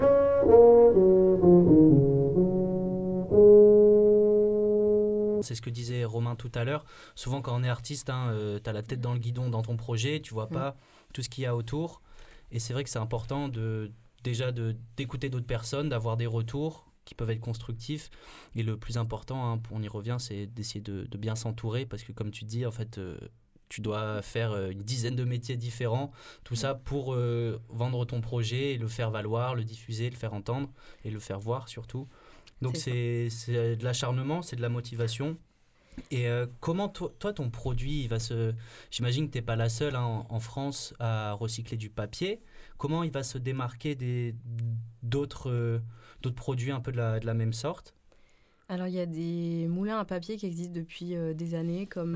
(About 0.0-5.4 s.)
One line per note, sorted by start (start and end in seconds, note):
0.00 0.46 C#4
0.47 0.93 A#3
0.93 1.40 F#3
1.41 1.65 F3
1.66 1.89 D#3
1.89 2.35 C#3
2.35 3.29 F#3
3.31 5.42 G#3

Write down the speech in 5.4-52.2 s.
C'est ce que disait Romain tout à l'heure. Souvent, quand on est artiste, hein, tu as la tête dans le guidon dans ton projet, tu vois pas tout ce qu'il y a autour. Et c'est vrai que c'est important de déjà de d'écouter d'autres personnes, d'avoir des retours qui peuvent être constructifs. Et le plus important, hein, on y revient, c'est d'essayer de, de bien s'entourer parce que, comme tu dis, en fait, euh, tu dois faire euh, une dizaine de métiers différents, tout ça pour euh, vendre ton projet et le faire valoir, le diffuser, le faire entendre et le faire voir surtout. Donc C'est de l'acharnement, c'est de la motivation. Et euh, comment toi, toi, ton produit il va se... J'imagine que tu n'es pas la seule hein, en, en France à recycler du papier. Comment il va se démarquer d'autres euh, d'autres produits un peu de la, de la même sorte? Alors, il y a des moulins à papier qui existent depuis euh, des années, comme